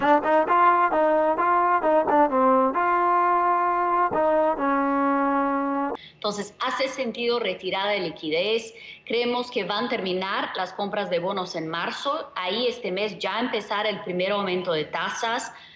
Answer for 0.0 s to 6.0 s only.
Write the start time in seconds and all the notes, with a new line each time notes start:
0.00 D4
0.24 D#4
0.48 F4
0.91 D#4
1.37 F4
1.82 D#4
2.09 D4
2.30 C4
2.74 F4
4.13 D#4
4.57 C#4